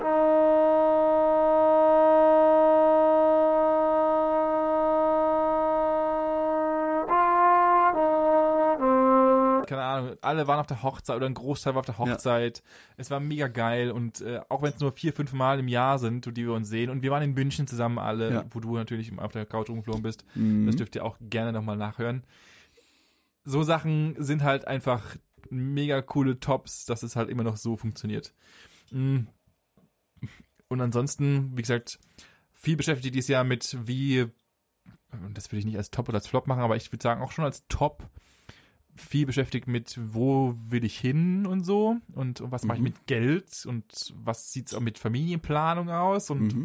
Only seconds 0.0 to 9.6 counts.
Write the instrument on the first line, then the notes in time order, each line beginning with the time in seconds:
trombone
0.00 D#4
7.09 F4
7.93 D#4
8.78 C4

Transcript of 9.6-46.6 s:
keine Ahnung, alle waren auf der Hochzeit oder ein Großteil war auf der Hochzeit. Es war mega geil und äh, auch wenn es nur vier, fünf Mal im Jahr sind, die wir uns sehen und wir waren in München zusammen alle, Ja. wo du natürlich auf der Couch rumgeflogen bist. Mhm. Das dürft ihr auch gerne nochmal nachhören. So Sachen sind halt einfach mega coole Tops, dass es halt immer noch so funktioniert. Mm. Und ansonsten, wie gesagt, viel beschäftigt dieses Jahr mit wie, und das würde ich nicht als Top oder als Flop machen, aber ich würde sagen auch schon als Top, viel beschäftigt mit, wo will ich hin und so und, und was mache ich Mhm. mit Geld und was sieht's auch mit Familienplanung aus und Mhm.